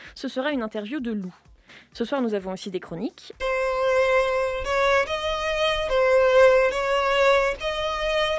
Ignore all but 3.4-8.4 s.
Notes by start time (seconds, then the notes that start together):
3.40 C5
4.64 C#5
5.07 D#5
5.89 C5
6.71 C#5
7.60 D#5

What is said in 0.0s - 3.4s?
Ce sera une interview de Lou. Ce soir, nous avons aussi des chroniques.